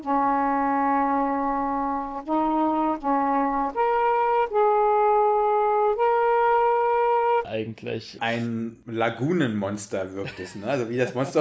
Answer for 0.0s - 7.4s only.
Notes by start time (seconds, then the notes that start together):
0.00 C#4
2.23 D#4
2.98 C#4
3.74 A#4
4.49 G#4
5.95 A#4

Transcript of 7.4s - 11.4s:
eigentlich? Ein Lagunenmonster wirkt es, ne? Also wie das Monster